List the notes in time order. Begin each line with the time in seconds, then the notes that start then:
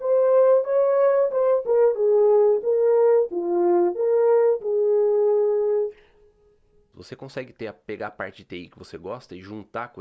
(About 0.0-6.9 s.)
0.00 C5
0.64 C#5
1.31 C5
1.65 A#4
1.95 G#4
2.63 A#4
3.31 F4
3.94 A#4
4.61 G#4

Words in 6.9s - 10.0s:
Você consegue ter a- pegar a parte de TI que você gosta e juntar com